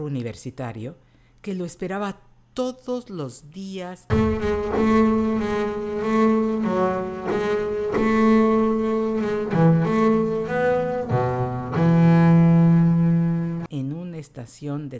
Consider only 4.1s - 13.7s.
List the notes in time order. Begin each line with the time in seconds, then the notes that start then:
4.10 A3
4.40 G#3
4.76 A3
5.39 G#3
6.02 A3
6.64 F#3
7.30 G#3
7.96 A3
9.21 G#3
9.53 E3
9.84 A3
10.47 B3
11.10 B2
11.75 E3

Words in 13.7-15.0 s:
en una estación de